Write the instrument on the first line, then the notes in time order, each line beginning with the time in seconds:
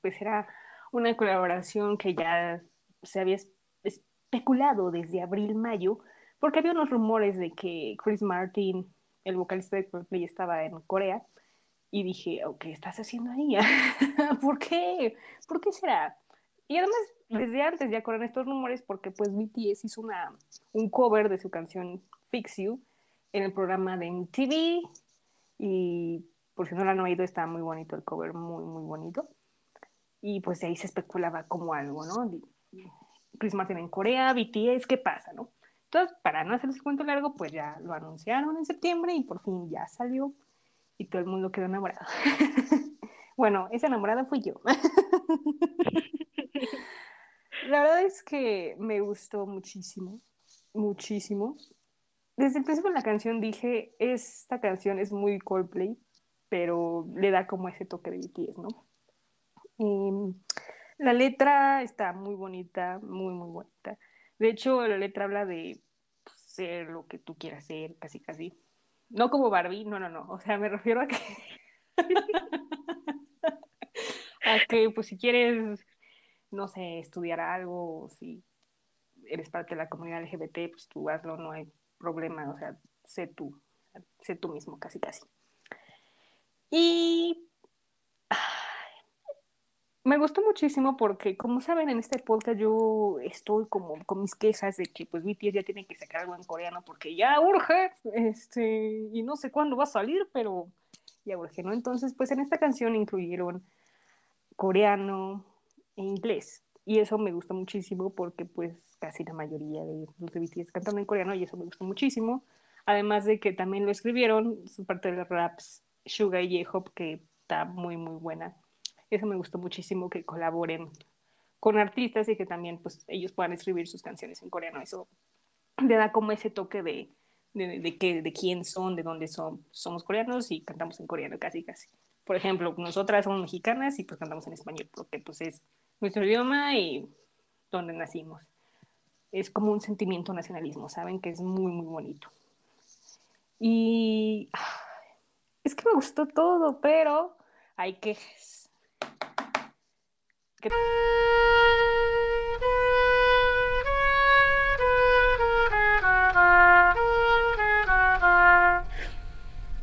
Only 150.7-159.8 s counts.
oboe
150.70 A#4
152.61 B4
153.84 C#5
154.78 B4
155.38 A#4
155.70 G#4
156.01 F#4
156.33 F4
156.94 A#4
157.57 G#4
157.86 F#4
158.20 F4